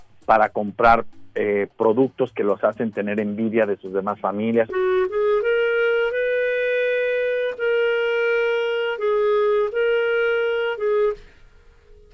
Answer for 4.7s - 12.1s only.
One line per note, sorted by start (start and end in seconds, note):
4.70 5.06 F#4
5.09 5.42 G#4
5.42 6.11 A#4
6.11 7.54 B4
7.58 8.98 A#4
8.98 9.69 G#4
9.72 10.77 A#4
10.77 11.13 G#4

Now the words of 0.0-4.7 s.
para comprar eh, productos que los hacen tener envidia de sus demás familias.